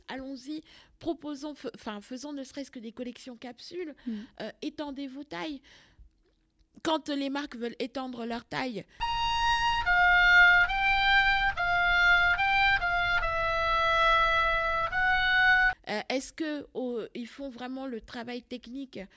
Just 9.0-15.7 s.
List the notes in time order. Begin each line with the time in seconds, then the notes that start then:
9.00 A#5
9.85 F5
10.67 G5
11.56 F5
12.37 G5
12.80 F5
13.21 E5
14.91 F#5